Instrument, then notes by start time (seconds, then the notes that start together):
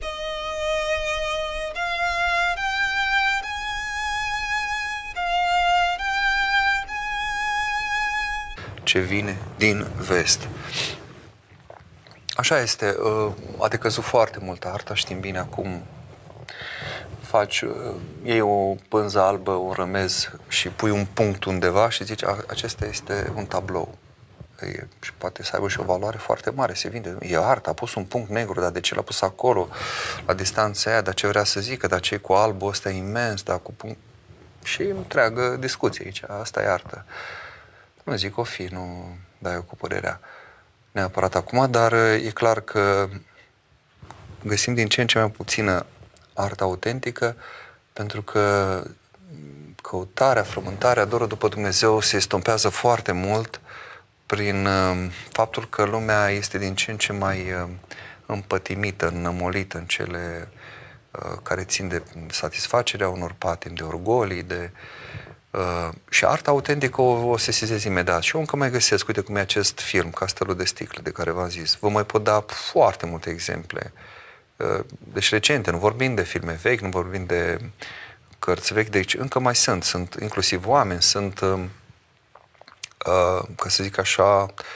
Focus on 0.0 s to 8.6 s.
violin
0.02 D#5
1.75 F5
2.56 G5
3.42 G#5
5.15 F5
5.98 G5
6.88 G#5